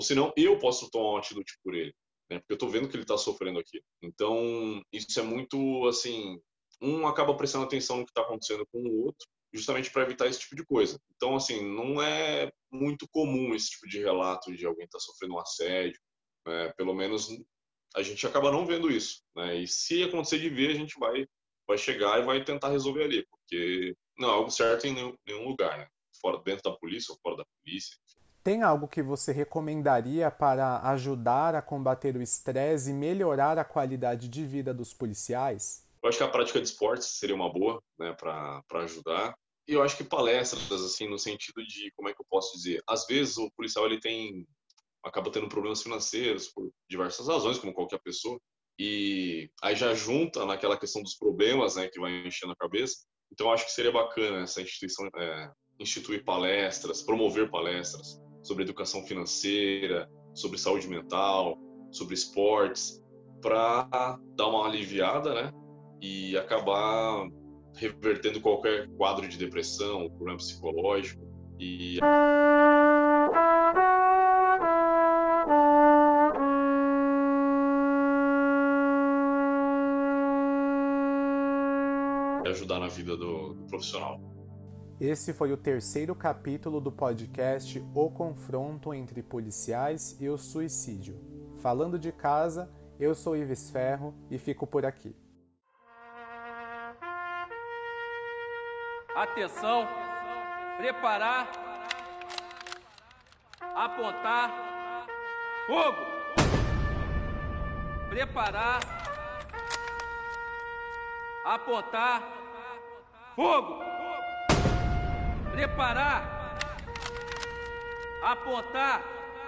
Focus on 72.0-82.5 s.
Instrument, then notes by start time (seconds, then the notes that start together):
trombone
72.00 D4
73.34 E4
73.75 F#4
74.60 E4
75.47 D4
76.35 C#4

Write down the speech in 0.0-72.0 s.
senão, eu posso tomar uma atitude por ele, né, porque eu estou vendo que ele está sofrendo aqui. Então, isso é muito, assim, um acaba prestando atenção no que está acontecendo com o outro, justamente para evitar esse tipo de coisa. Então, assim, não é muito comum esse tipo de relato de alguém estar tá sofrendo um assédio, né, pelo menos a gente acaba não vendo isso, né? E se acontecer de ver, a gente vai vai chegar e vai tentar resolver ali, porque não é algo certo em nenhum, lugar, né? Fora dentro da polícia ou fora da polícia. Tem algo que você recomendaria para ajudar a combater o estresse e melhorar a qualidade de vida dos policiais? Eu acho que a prática de esportes seria uma boa, né, para ajudar. E eu acho que palestras, assim, no sentido de, como é que eu posso dizer? Às vezes o policial ele tem acaba tendo problemas financeiros por diversas razões, como qualquer pessoa, e aí já junta naquela questão dos problemas, né, que vai enchendo a cabeça. Então acho que seria bacana essa instituição é, instituir palestras, promover palestras sobre educação financeira, sobre saúde mental, sobre esportes, para dar uma aliviada, né? E acabar revertendo qualquer quadro de depressão, problema psicológico e